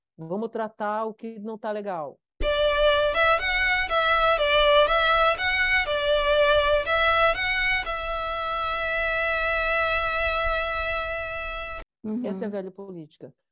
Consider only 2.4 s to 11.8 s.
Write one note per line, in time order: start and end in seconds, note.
2.42 3.14 D5
3.14 3.39 E5
3.39 3.89 F#5
3.89 4.38 E5
4.38 4.87 D5
4.87 5.36 E5
5.38 5.86 F#5
5.86 6.85 D5
6.85 7.35 E5
7.35 7.84 F#5
7.85 11.82 E5